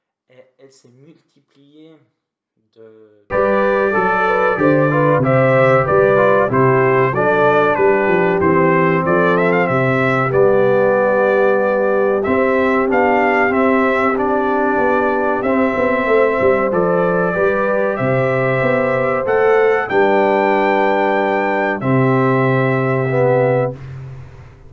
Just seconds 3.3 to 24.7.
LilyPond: <<
  \new Staff \with { instrumentName = "trumpet" } { \time 4/4 \tempo 4 = 94 d''2. e''4 | d''4 c''4 d''4 b'4 | c''4 d''8 e''16 f''16 e''4 d''4~ | d''2 e''4 f''4 |
e''4 d''2 e''4~ | e''4 d''2 e''4~ | e''4 fis''4 g''2~ | g''4 e''2. | }
  \new Staff \with { instrumentName = "horn" } { \time 4/4 b'4 a'8 b'8 c''8 b'8 c''4 | b'4 g'4 a'4 g'4~ | g'4 a'4 g'2~ | g'1~ |
g'1 | c''2 b'4 c''4~ | c''2 b'2~ | b'4 g'2. | }
  \new Staff \with { instrumentName = "trombone" } { \time 4/4 g'4 a'4 g'8 f'8 g'4~ | g'8 f'8 e'4 d'2 | c'2. b4~ | b2 c'4 d'4 |
c'4 d'2 c'4~ | c'4 a'4 g'2~ | g'4 a'4 d'2~ | d'4 c'2 b4 | }
  \new Staff \with { instrumentName = "tuba" } { \time 4/4 g4 fis4 d4 c4 | g4 c4 fis4 g8 f8 | e4 f4 c4 g4~ | g2 c'4 b4 |
c'2 b4 c'8 b8 | a8 g8 f4 g4 c4 | b4 a4 g2~ | g4 c2. | }
>>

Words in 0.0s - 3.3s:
et elle s'est multipliée de,